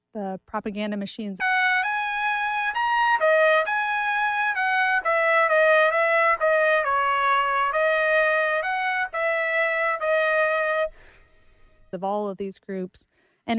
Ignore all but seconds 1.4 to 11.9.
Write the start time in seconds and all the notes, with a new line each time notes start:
1.40 F#5
1.83 G#5
2.74 A#5
3.20 D#5
3.65 G#5
4.55 F#5
5.04 E5
5.49 D#5
5.91 E5
6.40 D#5
6.84 C#5
7.72 D#5
8.62 F#5
9.13 E5
10.00 D#5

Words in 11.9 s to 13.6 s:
of all of these groups, and